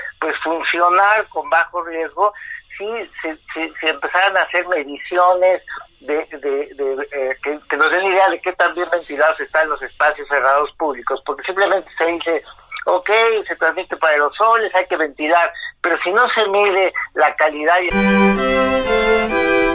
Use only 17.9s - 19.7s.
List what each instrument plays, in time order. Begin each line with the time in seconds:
17.90 cello G3, viola G4, violin B4 G5
18.36 cello C4, violin C5 E5
18.84 cello A3, viola A4, violin F5
19.28 cello E4, viola G4, violin B4 G5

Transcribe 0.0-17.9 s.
pues funcionar con bajo riesgo si se empezaran a hacer mediciones de, de, eh, que, nos den idea de qué tan bien ventilados están los espacios cerrados públicos, porque simplemente se dice ok, se transmite por aerosoles, hay que ventilar, pero si no se mide la calidad y